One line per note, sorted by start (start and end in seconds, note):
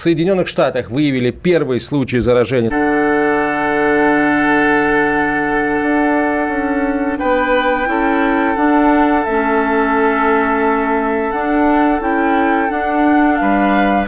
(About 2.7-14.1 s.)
2.70 5.80 D3
2.70 7.86 D4
2.70 7.18 A4
2.70 7.17 F#5
5.81 6.48 D4
6.48 7.17 C#4
7.17 7.86 B3
7.17 7.88 B4
7.17 8.55 G5
7.86 8.55 C#4
7.86 8.55 E4
7.86 13.40 A4
8.55 9.24 D4
8.55 9.25 D4
8.55 9.24 F#5
9.24 11.32 A3
9.24 11.35 C#4
9.24 11.31 E5
11.31 11.99 D4
11.31 12.00 D4
11.31 12.00 F#5
11.99 12.68 C#4
11.99 12.68 E4
11.99 12.70 G5
12.68 14.06 D4
12.68 13.39 D4
12.68 13.36 F#5
13.36 14.07 G3
13.36 14.07 B4
13.36 14.05 F5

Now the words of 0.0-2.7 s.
Соединенных Штатах выявили первый случай заражения